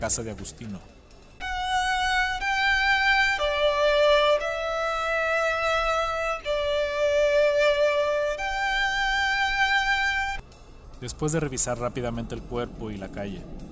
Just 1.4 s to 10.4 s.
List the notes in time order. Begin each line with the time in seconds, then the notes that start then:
1.40 F#5
2.40 G5
3.39 D5
4.40 E5
6.45 D5
8.37 G5